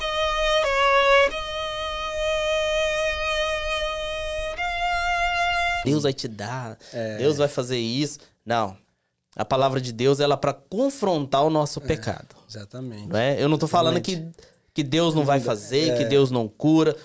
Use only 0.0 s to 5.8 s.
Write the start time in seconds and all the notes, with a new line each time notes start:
0.00 D#5
0.63 C#5
1.30 D#5
4.57 F5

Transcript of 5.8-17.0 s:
Deus vai te dar, é. Deus vai fazer isso. Não. A palavra de Deus ela é para confrontar o nosso é, pecado. Exatamente. Não é? Eu não estou falando que, que Deus não vai fazer, que é. Deus não cura.